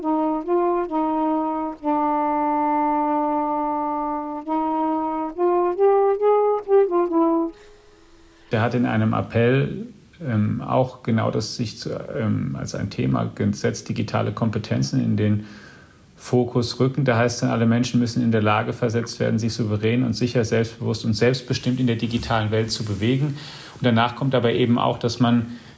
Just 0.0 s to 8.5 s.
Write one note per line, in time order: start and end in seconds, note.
0.00 0.43 D#4
0.43 0.86 F4
0.86 1.75 D#4
1.79 4.43 D4
4.43 5.31 D#4
5.33 5.75 F4
5.75 6.17 G4
6.17 6.61 G#4
6.65 6.86 G4
6.86 7.07 F4
7.07 7.52 E4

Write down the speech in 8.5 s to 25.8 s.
Der hat in einem Appell ähm, auch genau das sich zu, ähm, als ein Thema gesetzt, digitale Kompetenzen in den Fokus rücken. Da heißt dann, alle Menschen müssen in der Lage versetzt werden, sich souverän und sicher, selbstbewusst und selbstbestimmt in der digitalen Welt zu bewegen. Und danach kommt aber eben auch, dass man